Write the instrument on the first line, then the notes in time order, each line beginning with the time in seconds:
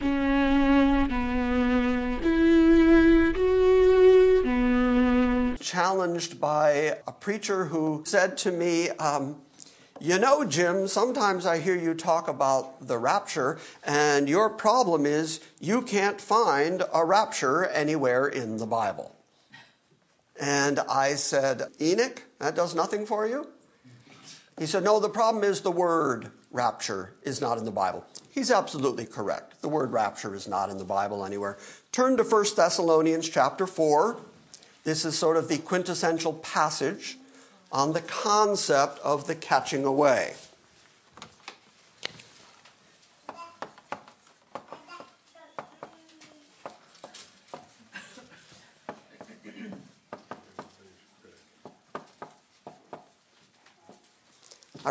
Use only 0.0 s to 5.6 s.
viola
0.01 C#4
1.09 B3
2.23 E4
3.34 F#4
4.44 B3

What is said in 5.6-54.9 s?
challenged by a preacher who said to me, um, You know, Jim, sometimes I hear you talk about the rapture, and your problem is you can't find a rapture anywhere in the Bible. And I said, Enoch, that does nothing for you? He said, No, the problem is the word rapture is not in the Bible. He's absolutely correct. The word rapture is not in the Bible anywhere. Turn to 1 Thessalonians chapter 4. This is sort of the quintessential passage on the concept of the catching away. I